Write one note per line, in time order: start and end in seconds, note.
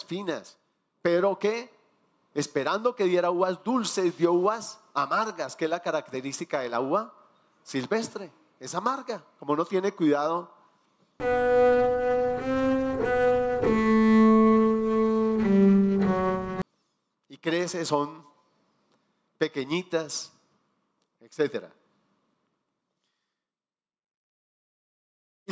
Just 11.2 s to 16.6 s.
11.20 12.40 B3
12.40 13.00 C4
13.03 13.63 B3
13.65 15.43 A3
15.43 16.03 G3
16.05 16.62 F#3